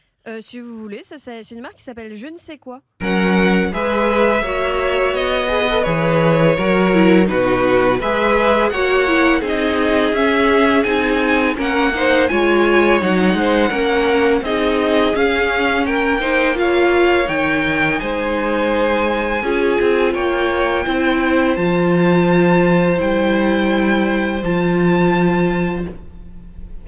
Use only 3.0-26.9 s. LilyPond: <<
  \new Staff \with { instrumentName = "violin" } { \time 4/4 \tempo 4 = 84 fis''4 e''2 dis''4 | cis''2 b'4 e''4 | fis''4 dis''4 e''4 gis''4 | fis''4 gis''4 fis''2 |
dis''4 f''4 g''4 f''4 | g''4 gis''2. | g''2 a''2 | g''2 a''2 | }
  \new Staff \with { instrumentName = "violin" } { \time 4/4 ais'4 b'4 cis''4. b'8~ | b'4 ais'4 fis'4 b'4 | cis''4 gis'2. | ais'8 c''8 cis''4. c''8 ais'4 |
gis'2 ais'8 c''8 cis''4~ | cis''4 c''2 gis'4 | cis''4 c''2.~ | c''1 | }
  \new Staff \with { instrumentName = "viola" } { \time 4/4 cis'4 gis'4 fis'4. gis'16 a'16 | gis'4 fis'8 e'8 dis'4 gis'4 | fis'8 e'8 dis'4 cis'4 dis'4 | cis'8 dis'8 f'4 dis'4 cis'4 |
dis'4 cis'4. dis'8 f'4 | dis'2. f'4~ | f'4 e'4 f'2 | e'2 f'2 | }
  \new Staff \with { instrumentName = "cello" } { \time 4/4 fis4 gis4 ais4 b4 | e4 fis4 b,4 gis4 | ais4 c'4 cis'4 c'4 | ais4 gis4 fis8 gis8 ais4 |
c'4 cis'4 ais2 | dis4 gis2 cis'8 c'8 | ais4 c'4 f2 | g2 f2 | }
>>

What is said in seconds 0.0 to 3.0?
Euh, si vous voulez, ça, c'est c'est une marque qui s'appelle Je ne sais quoi.